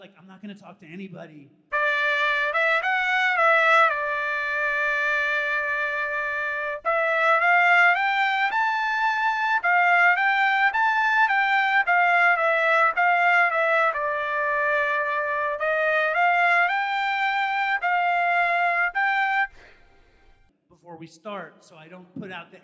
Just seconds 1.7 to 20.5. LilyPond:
\new Staff \with { instrumentName = "trumpet" } { \time 4/4 \tempo 4 = 108 d''4. e''8 fis''4 e''4 | d''1~ | d''4~ d''16 e''4 f''4 g''8.~ | g''16 a''2 f''4 g''8.~ |
g''16 a''4 g''4 f''4 e''8.~ | e''16 f''4 e''8. d''2~ | d''4 dis''4 f''4 g''4~ | g''4 f''2 g''4 | }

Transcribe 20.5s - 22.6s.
before we start, so I don't put out the